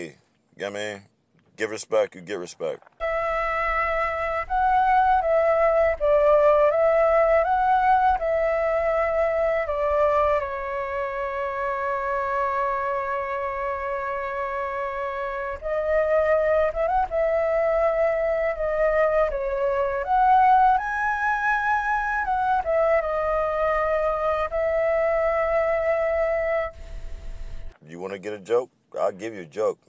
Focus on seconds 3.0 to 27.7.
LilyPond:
\new Staff \with { instrumentName = "flute" } { \time 4/4 \tempo 4 = 81 e''2 fis''4 e''4 | d''4 e''4 fis''4 e''4~ | e''4 d''4 cis''2~ | cis''1~ |
cis''4 dis''4. e''16 fis''16 e''4~ | e''4 dis''4 cis''4 fis''4 | gis''2 fis''8 e''8 dis''4~ | dis''4 e''2. | }